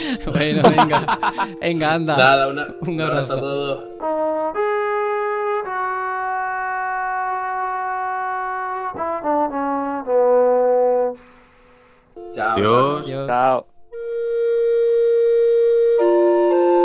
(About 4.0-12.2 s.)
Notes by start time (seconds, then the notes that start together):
4.00 D#4
4.54 G#4
5.64 F#4
8.96 E4
9.22 D4
9.49 C#4
10.04 B3